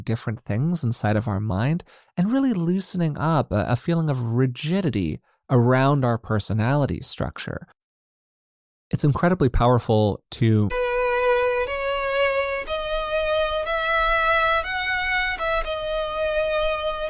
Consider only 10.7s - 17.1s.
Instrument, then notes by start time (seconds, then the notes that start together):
violin
10.70 B4
11.67 C#5
12.67 D#5
13.65 E5
14.63 F#5
15.39 E5
15.64 D#5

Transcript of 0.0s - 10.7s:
different things inside of our mind, and really loosening up a, a feeling of rigidity around our personality structure. It's incredibly powerful to